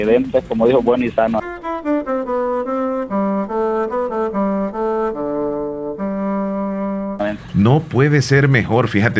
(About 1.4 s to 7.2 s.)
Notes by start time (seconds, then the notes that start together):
1.40 F4
1.62 E4
1.83 D4
2.05 C4
2.25 B3
2.64 C4
3.09 G3
3.47 A3
3.89 B3
4.09 A3
4.32 G3
4.71 A3
5.12 D3
5.97 G3